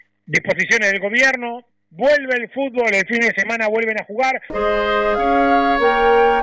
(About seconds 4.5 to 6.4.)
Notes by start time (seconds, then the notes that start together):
4.50 G#3 G#4 C5 D#5
5.14 C#4 C#5 F5
5.79 A#3 A#4 G5